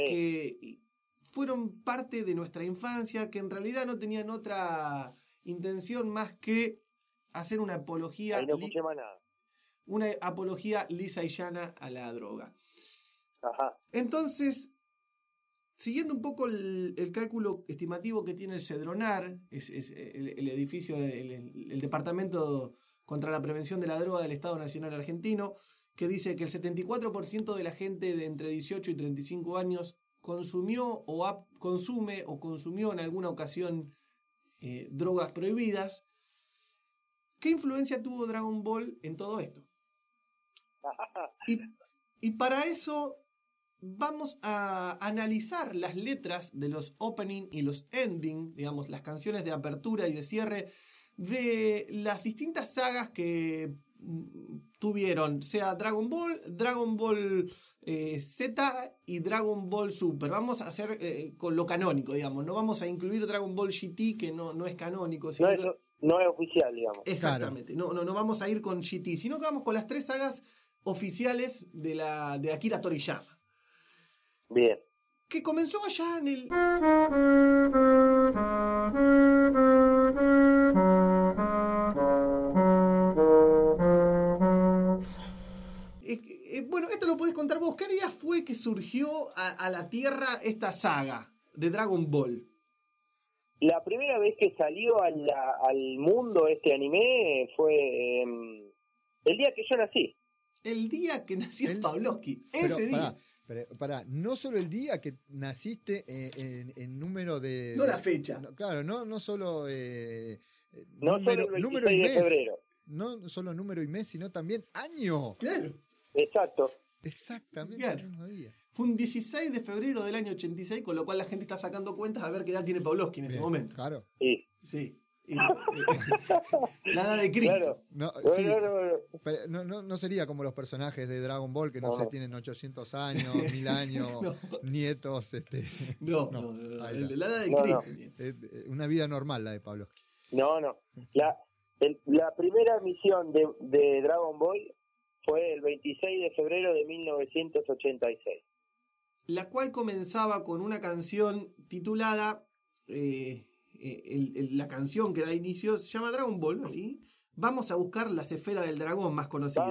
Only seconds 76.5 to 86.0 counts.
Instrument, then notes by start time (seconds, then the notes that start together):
bassoon
76.50 F4
76.80 D#4
77.09 C#4
77.71 C4
78.33 G#3
78.91 C#4
79.52 C4
80.13 C#4
80.73 F#3
81.36 G#3
81.93 C#3
82.53 F#3
83.14 D#3
83.78 F3
84.38 F#3